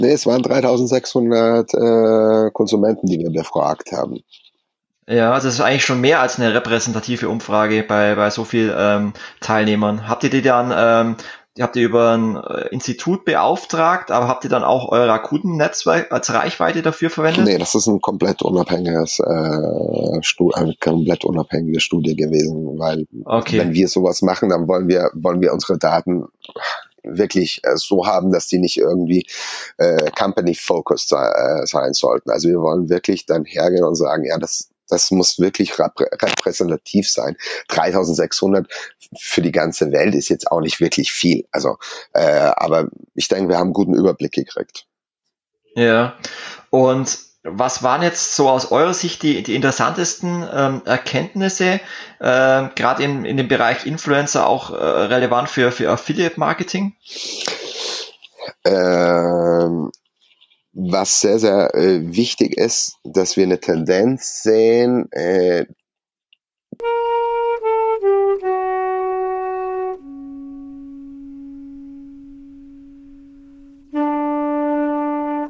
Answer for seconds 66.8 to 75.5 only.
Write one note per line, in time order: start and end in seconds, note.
66.80 67.59 A#4
67.60 67.98 A4
67.98 68.38 G4
68.38 69.96 F#4
69.96 73.90 C#4
73.90 75.48 D4